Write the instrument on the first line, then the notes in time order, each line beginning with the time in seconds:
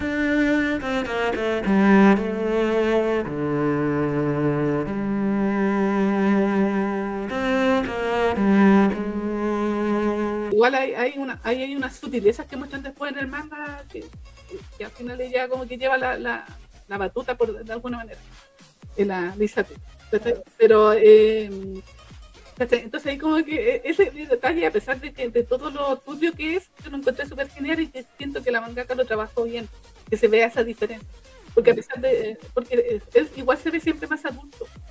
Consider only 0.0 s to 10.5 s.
cello
0.00 D4
0.81 C4
1.05 A#3
1.35 A3
1.66 G3
2.17 A3
3.25 D3
4.86 G3
7.29 C4
7.86 A#3
8.36 G3
8.93 G#3